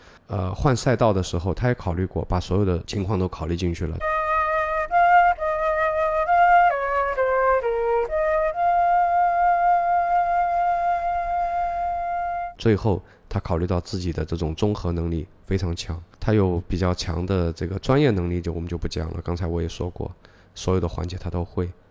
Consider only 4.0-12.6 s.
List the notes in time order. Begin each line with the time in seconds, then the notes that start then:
4.00 D#5
4.89 F5
5.37 D#5
6.26 F5
6.70 C#5
7.16 C5
7.61 A#4
8.08 D#5
8.51 F5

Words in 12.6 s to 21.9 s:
最后他考虑到自己的这种综合能力非常强，他有比较强的这个专业能力，就我们就不讲了。刚才我也说过，所有的环节他都会，